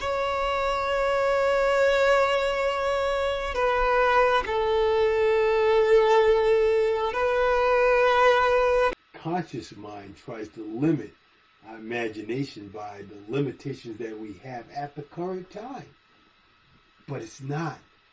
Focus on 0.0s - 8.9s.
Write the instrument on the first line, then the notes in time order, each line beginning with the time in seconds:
violin
0.00 C#5
3.54 B4
4.46 A4
7.13 B4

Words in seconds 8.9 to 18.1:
conscious mind tries to limit our imagination by the limitations that we have at the current time. But it's not